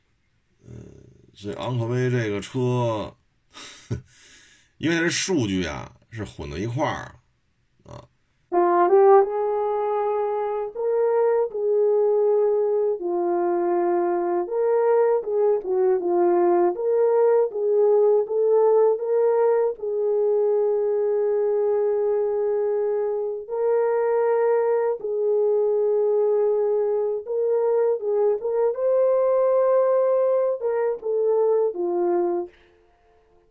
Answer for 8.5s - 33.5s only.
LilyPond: \new Staff \with { instrumentName = "horn" } { \time 4/4 \tempo 4 = 80 f'8 g'8 gis'2 ais'4 | gis'2 f'2 | ais'4 gis'8 fis'8 f'4 ais'4 | gis'4 a'4 ais'4 gis'4~ |
gis'1 | ais'2 gis'2~ | gis'4 ais'4 gis'8 ais'8 c''4~ | c''4. ais'8 a'4 f'4 | }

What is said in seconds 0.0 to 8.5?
嗯，所以昂科威这个车，因为这数据啊是混到一块儿啊，